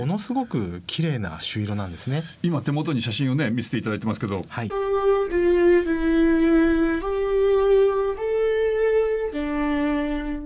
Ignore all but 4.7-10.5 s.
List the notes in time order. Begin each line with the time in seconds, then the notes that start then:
4.70 G4
5.31 F4
5.85 E4
7.01 G4
8.17 A4
9.32 D4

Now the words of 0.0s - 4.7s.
ものすごく綺麗な朱色なんですね。今手元に写真をね見せていただいてますけど、はい。